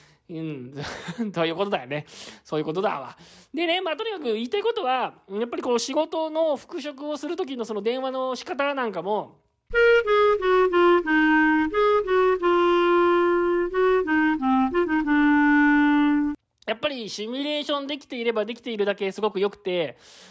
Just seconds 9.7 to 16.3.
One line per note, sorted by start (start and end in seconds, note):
9.73 10.04 A#4
10.04 10.37 G#4
10.38 10.69 F#4
10.69 11.02 F4
11.03 11.70 D#4
11.70 12.03 G#4
12.04 12.37 F#4
12.40 13.70 F4
13.70 14.03 F#4
14.03 14.36 D#4
14.37 14.70 C4
14.71 14.85 F4
14.85 15.02 D#4
15.03 16.35 D4